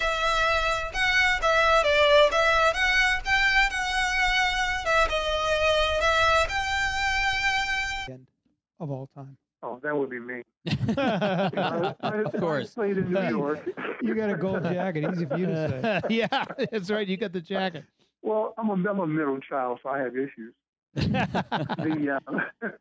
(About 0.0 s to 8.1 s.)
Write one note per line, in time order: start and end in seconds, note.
0.00 0.91 E5
0.93 1.40 F#5
1.42 1.83 E5
1.83 2.30 D5
2.31 2.73 E5
2.73 3.20 F#5
3.25 3.69 G5
3.69 4.85 F#5
4.85 5.08 E5
5.09 6.01 D#5
6.01 6.47 E5
6.48 8.07 G5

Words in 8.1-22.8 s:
end of all time? Oh, that would be me. I- I- Of course. I played in New York. You got a gold jacket. Easy for you to say. yeah, that's right. You got the jacket. Well, I'm a, I'm a middle child, so I have issues. the,